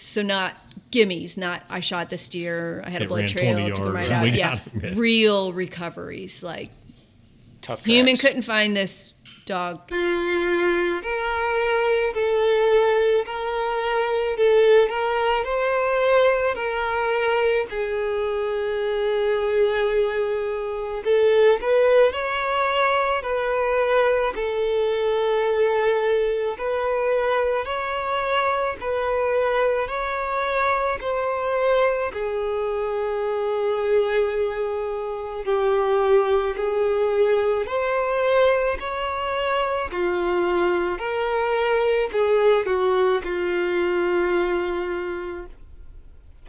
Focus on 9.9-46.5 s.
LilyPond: \new Staff \with { instrumentName = "violin" } { \time 4/4 \tempo 4 = 54 f'4 ais'4 a'4 ais'4 | a'8 ais'8 c''4 ais'4 gis'4~ | gis'2 a'8 b'8 cis''4 | b'4 a'2 b'4 |
cis''4 b'4 cis''4 c''4 | gis'2. g'4 | gis'4 c''4 cis''4 f'4 | ais'4 gis'8 fis'8 f'2 | }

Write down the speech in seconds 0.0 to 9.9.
So not gimmies, not I shot this deer, I had a blood trail, 20 took him right out. Yeah, yeah. real recoveries. Like Tough human tracks. couldn't find this, dog